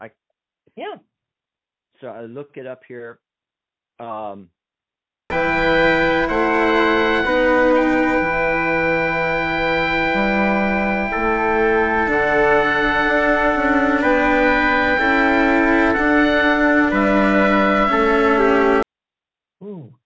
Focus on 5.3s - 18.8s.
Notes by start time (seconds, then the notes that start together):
5.30 E3 E4 B4 G5
6.28 A3 C5 F#5
7.24 B3 D#4 B4
7.75 G5
8.21 E3 E4
10.13 G3
11.11 A3 A4
12.07 D3 D4 F#5
13.05 D4
13.55 C#4
14.01 B3 B4 G5
14.98 C#4 E4 A4
15.94 D4 F#5
16.90 G3 B4 E5
17.87 A3 C#4 A4
18.38 G4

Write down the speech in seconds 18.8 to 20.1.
Ooh.